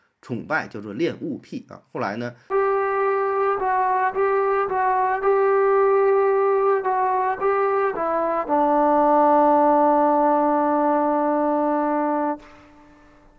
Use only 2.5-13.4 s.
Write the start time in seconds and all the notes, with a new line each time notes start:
2.50 G4
3.59 F#4
4.14 G4
4.68 F#4
5.21 G4
6.84 F#4
7.40 G4
7.95 E4
8.47 D4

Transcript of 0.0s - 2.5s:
崇拜，叫做恋物癖啊。后来呢，